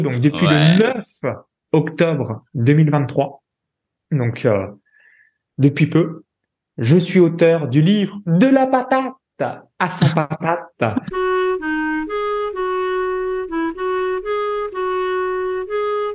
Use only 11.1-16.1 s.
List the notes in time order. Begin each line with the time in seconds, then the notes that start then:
11.11 F#4
11.58 D#4
12.06 G#4
12.52 F#4
13.48 E4
13.74 F#4
14.22 G#4
14.72 F#4
15.66 G#4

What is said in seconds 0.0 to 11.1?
Donc, depuis le 9 octobre 2023, donc depuis peu, je suis auteur du livre de la patate à 100 patates.